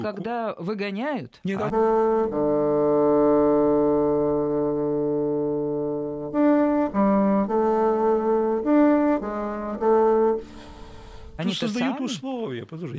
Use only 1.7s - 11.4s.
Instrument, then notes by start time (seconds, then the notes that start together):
bassoon
1.70 A3
2.30 D3
6.32 D4
6.93 G3
7.47 A3
8.63 D4
9.20 G#3
9.79 A3